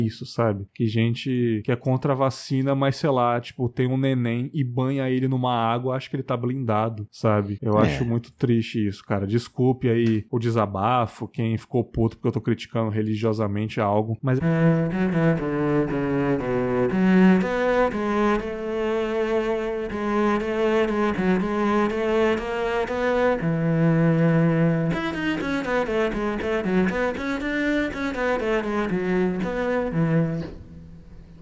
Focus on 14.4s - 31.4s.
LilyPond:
\new Staff \with { instrumentName = "cello" } { \time 4/4 \tempo 4 = 120 e4 fis8 e8 d4 cis4 | b,4 fis4 b4 gis4 | a2. gis4 | a4 gis8 fis8 gis4 a4 |
ais4 b4 e2~ | e4 e'8 dis'8 cis'8 b8 a8 gis8 | a8 fis8 b8 cis'8 d'4 cis'8 b8 | a8 gis8 fis4 b4 e4 | }